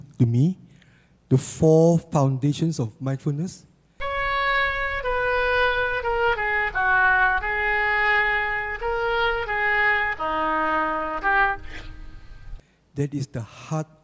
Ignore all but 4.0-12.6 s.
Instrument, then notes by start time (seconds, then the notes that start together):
oboe
4.00 C#5
5.03 B4
6.03 A#4
6.36 G#4
6.74 F#4
7.41 G#4
8.81 A#4
9.46 G#4
10.18 D#4
11.22 G4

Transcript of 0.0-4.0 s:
to me, the four foundations of mindfulness,